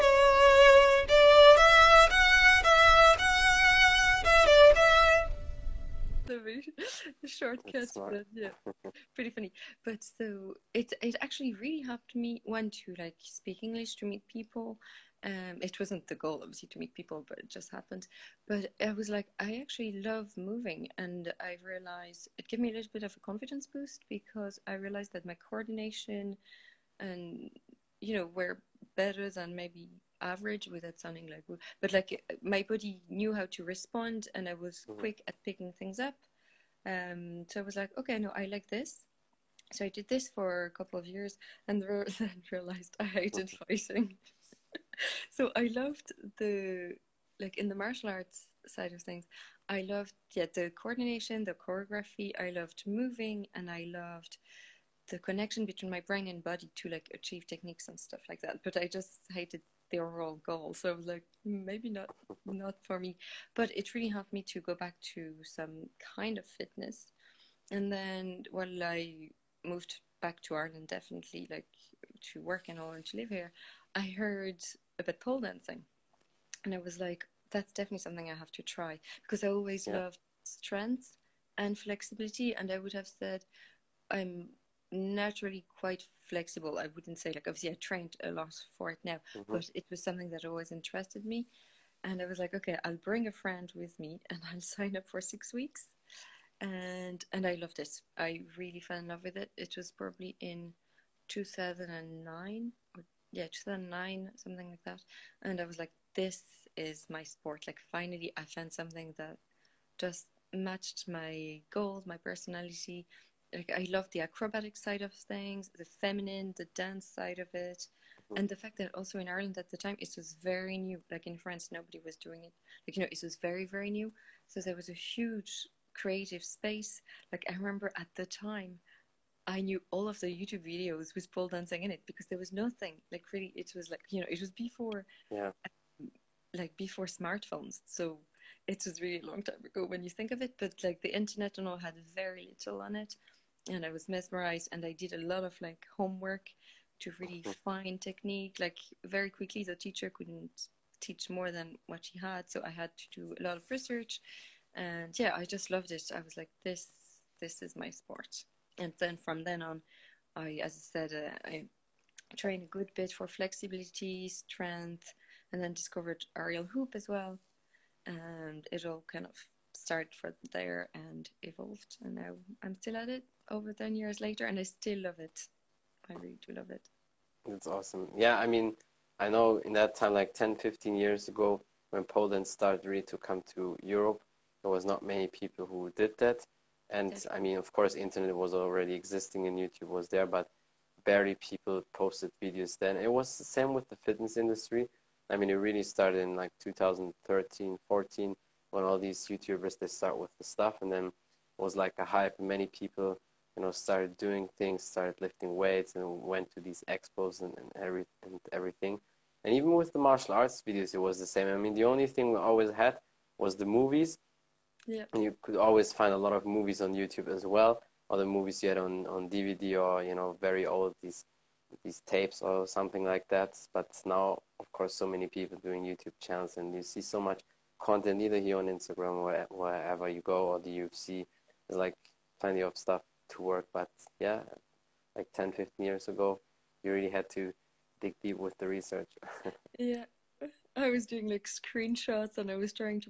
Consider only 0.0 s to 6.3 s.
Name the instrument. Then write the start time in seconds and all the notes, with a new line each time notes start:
violin
0.00 C#5
1.08 D5
1.56 E5
2.10 F#5
2.63 E5
3.18 F#5
4.24 E5
4.46 D5
4.75 E5